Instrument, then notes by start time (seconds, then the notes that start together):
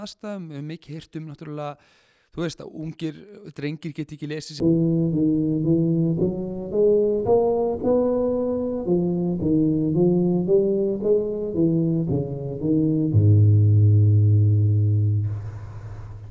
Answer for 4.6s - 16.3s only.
tuba
4.60 E3
5.12 D#3
5.63 E3
6.19 F#3
6.71 G#3
7.25 A#3
7.83 B3
8.86 F3
9.41 D#3
9.94 F3
10.46 G3
11.03 G#3
11.54 E3
12.09 C#3
12.60 D#3
13.12 G#2